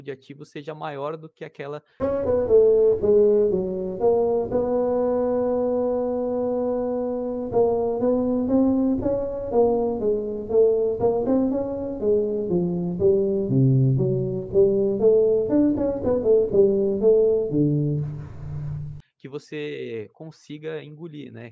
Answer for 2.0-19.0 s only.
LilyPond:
\new Staff \with { instrumentName = "tuba" } { \time 4/4 \tempo 4 = 120 cis'8 b8 a4 gis4 fis4 | ais4 b2.~ | b2. ais4 | b4 c'4 cis'4 ais4 |
gis4 a4 ais8 c'8 cis'4 | gis4 f4 g4 c4 | fis4 g4 a4 d'8 cis'8 | b8 a8 g4 a4 d4 | }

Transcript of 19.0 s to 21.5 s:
que você consiga engolir, né?